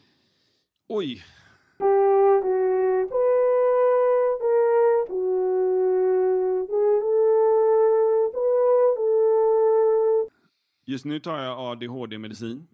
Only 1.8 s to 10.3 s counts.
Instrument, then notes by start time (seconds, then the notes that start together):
horn
1.80 G4
2.42 F#4
3.10 B4
4.40 A#4
5.09 F#4
6.69 G#4
7.01 A4
8.33 B4
8.96 A4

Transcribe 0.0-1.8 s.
Oj.